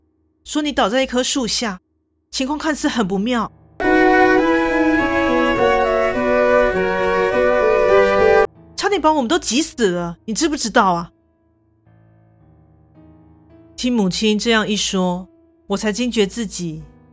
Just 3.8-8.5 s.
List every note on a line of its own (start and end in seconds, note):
3.80 4.40 D#4
3.80 4.38 F#4
3.80 4.97 B4
3.80 4.38 F#5
4.38 5.55 E4
4.38 4.68 E4
4.38 5.54 G#5
4.68 4.98 D#4
4.97 5.27 C#4
4.97 6.13 C#5
5.27 5.56 B3
5.56 6.14 A#3
5.56 7.89 F#4
5.56 5.84 F#5
5.84 6.13 E5
6.13 6.72 B3
6.13 6.72 B4
6.13 6.72 D5
6.72 7.31 F#3
6.72 7.32 A#4
6.72 7.30 C#5
7.30 7.60 B3
7.30 8.45 B4
7.30 8.45 D5
7.60 7.88 A3
7.88 8.17 G3
7.88 8.45 G4
8.18 8.45 A3